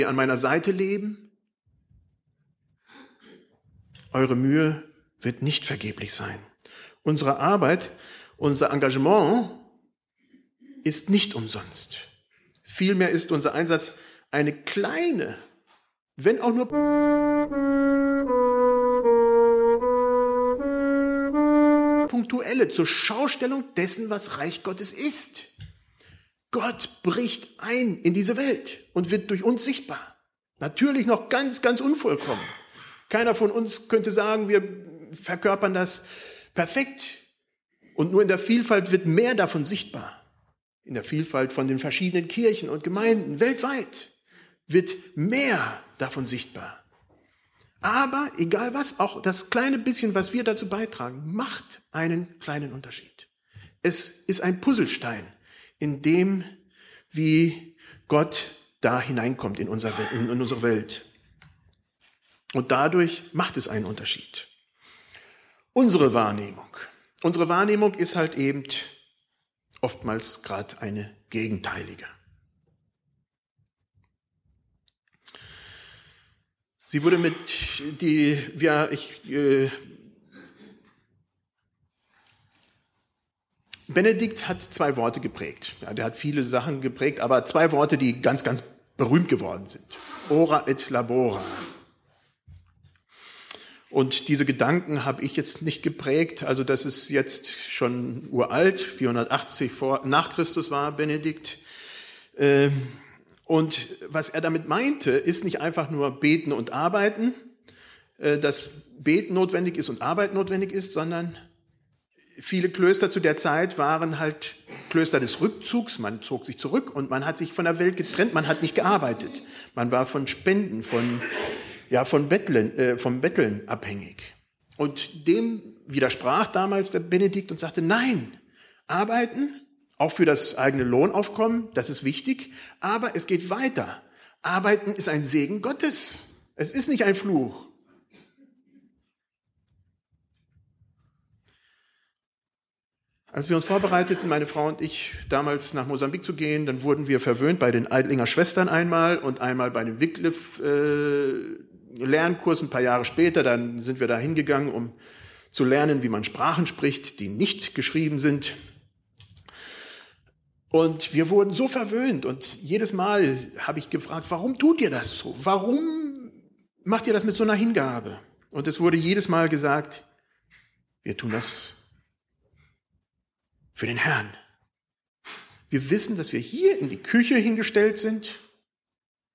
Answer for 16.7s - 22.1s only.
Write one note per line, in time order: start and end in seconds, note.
16.70 17.47 D4
17.49 18.25 C#4
18.25 19.01 B3
19.01 19.78 A#3
19.78 20.55 B3
20.57 21.32 C#4
21.32 22.08 D4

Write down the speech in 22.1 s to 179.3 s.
punktuelle, zur Schaustellung dessen, was Reich Gottes ist. Gott bricht ein in diese Welt und wird durch uns sichtbar. Natürlich noch ganz, ganz unvollkommen. Keiner von uns könnte sagen, wir verkörpern das perfekt. Und nur in der Vielfalt wird mehr davon sichtbar. In der Vielfalt von den verschiedenen Kirchen und Gemeinden weltweit wird mehr davon sichtbar. Aber egal was, auch das kleine bisschen, was wir dazu beitragen, macht einen kleinen Unterschied. Es ist ein Puzzlestein in dem, wie Gott da hineinkommt in, unser, in unsere Welt. Und dadurch macht es einen Unterschied. Unsere Wahrnehmung. Unsere Wahrnehmung ist halt eben oftmals gerade eine gegenteilige. Sie wurde mit die, ja, ich äh, Benedikt hat zwei Worte geprägt. Ja, der hat viele Sachen geprägt, aber zwei Worte, die ganz, ganz berühmt geworden sind. Ora et labora. Und diese Gedanken habe ich jetzt nicht geprägt. Also das ist jetzt schon uralt, 480 vor, nach Christus war Benedikt. Ähm, und was er damit meinte, ist nicht einfach nur beten und arbeiten, äh, dass Beten notwendig ist und Arbeit notwendig ist, sondern viele Klöster zu der Zeit waren halt Klöster des Rückzugs. Man zog sich zurück und man hat sich von der Welt getrennt. Man hat nicht gearbeitet. Man war von Spenden, von, ja, von Betteln, äh, vom Betteln abhängig. Und dem widersprach damals der Benedikt und sagte, nein, arbeiten, auch für das eigene Lohnaufkommen, das ist wichtig, aber es geht weiter. Arbeiten ist ein Segen Gottes. Es ist nicht ein Fluch. Als wir uns vorbereiteten, meine Frau und ich, damals nach Mosambik zu gehen, dann wurden wir verwöhnt bei den Eidlinger Schwestern einmal und einmal bei dem Wycliffe äh, Lernkurs ein paar Jahre später. Dann sind wir da hingegangen, um zu lernen, wie man Sprachen spricht, die nicht geschrieben sind. Und wir wurden so verwöhnt und jedes Mal habe ich gefragt, warum tut ihr das so? Warum macht ihr das mit so einer Hingabe? Und es wurde jedes Mal gesagt, wir tun das für den Herrn. Wir wissen, dass wir hier in die Küche hingestellt sind,